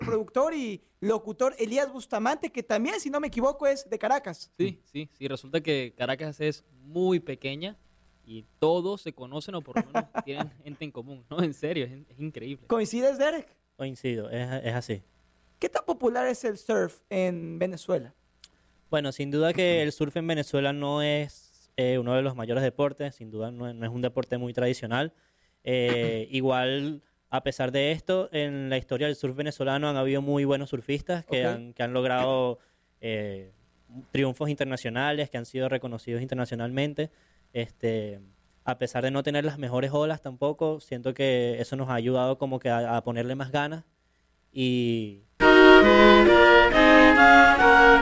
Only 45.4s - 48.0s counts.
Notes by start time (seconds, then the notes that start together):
45.40 D#4 F#4 A#4 D#5
45.81 G#3 F4 B4
46.25 A#3 A#4 D5
46.71 C4 D#4 G#4 D#5
47.15 C#4 F5
47.57 A#3 A#4 F#5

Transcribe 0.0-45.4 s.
productor y locutor Elías Bustamante, que también, si no me equivoco, es de Caracas. Sí, sí, sí. Resulta que Caracas es muy pequeña y todos se conocen o por lo menos tienen gente en común, ¿no? En serio, es, increíble. ¿Coincides, Derek? Coincido, es, es así. ¿Qué tan popular es el surf en Venezuela? Bueno, sin duda que el surf en Venezuela no es eh, uno de los mayores deportes, sin duda no, es un deporte muy tradicional. Eh, igual, a pesar de esto, en la historia del surf venezolano han habido muy buenos surfistas que, han, que han logrado eh, triunfos internacionales, que han sido reconocidos internacionalmente. Este, a pesar de no tener las mejores olas tampoco, siento que eso nos ha ayudado como que a, ponerle más ganas. Y,